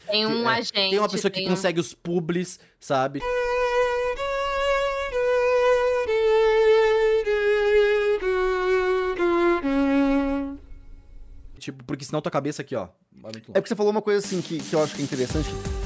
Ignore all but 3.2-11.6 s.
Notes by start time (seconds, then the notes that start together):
3.20 B4
4.16 C#5
5.11 B4
6.06 A4
7.24 G#4
8.21 F#4
9.17 F4
9.62 C#4